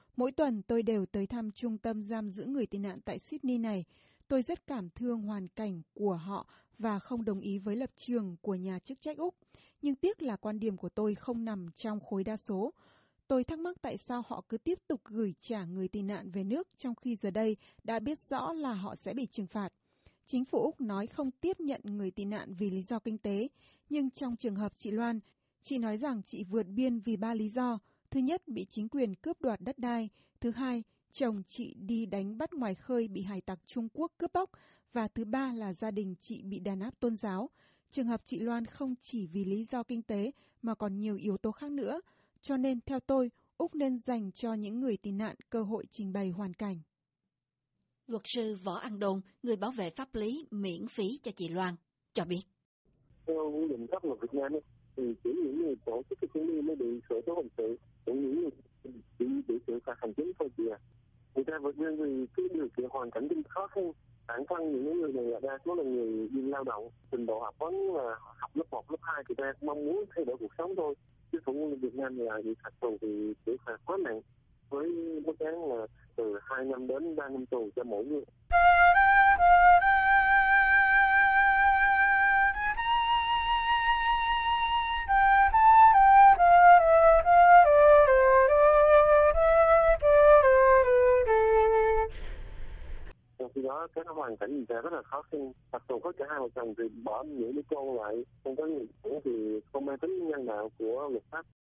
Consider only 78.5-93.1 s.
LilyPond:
\new Staff \with { instrumentName = "flute" } { \time 4/4 \tempo 4 = 141 f''4 g''4 f''4 g''4~ | g''1~ | g''4. gis''8 ais''2~ | ais''2.~ ais''8 g''8~ |
g''8 a''4 g''4 f''4 e''8~ | e''8 f''4 d''4 c''4 d''8~ | d''4. e''4. d''4 | c''4 b'4 a'2 | }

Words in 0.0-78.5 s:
Mỗi tuần tôi đều tới thăm trung tâm giam giữ người tị nạn tại Sydney này. Tôi rất cảm thương hoàn cảnh của họ và không đồng ý với lập trường của nhà chức trách Úc. Nhưng tiếc là quan điểm của tôi không nằm trong khối đa số. Tôi thắc mắc tại sao họ cứ tiếp tục gửi trả người tị nạn về nước trong khi giờ đây đã biết rõ là họ sẽ bị trừng phạt. Chính phủ Úc nói không tiếp nhận người tị nạn vì lý do kinh tế, nhưng trong trường hợp chị Loan, chị nói rằng chị vượt biên vì ba lý do. Thứ nhất, bị chính quyền cướp đoạt đất đai. Thứ hai, chồng chị đi đánh bắt ngoài khơi bị hải tặc Trung Quốc cướp bóc. Và thứ ba là gia đình chị bị đàn áp tôn giáo. Trường hợp chị Loan không chỉ vì lý do kinh tế mà còn nhiều yếu tố khác nữa. Cho nên, theo tôi, Úc nên dành cho những người tị nạn cơ hội trình bày hoàn cảnh. Luật sư Võ An Đôn, người bảo vệ pháp lý miễn phí cho chị Loan, cho biết. Theo quy định pháp luật Việt Nam thì chỉ những người tổ chức cái chuyến đi mới bị khởi tố hình sự, Người ta vì cái điều kiện hoàn cảnh kinh khó khăn, bản thân những người này là đa số là người đi lao động, trình độ học vấn là học lớp 1, lớp 2 thì ta mong muốn thay đổi cuộc sống thôi. Chứ cũng Việt Nam là bị phạt tù thì chỉ phạt quá nặng với mức án là từ 2 năm đến 3 năm tù cho mỗi người.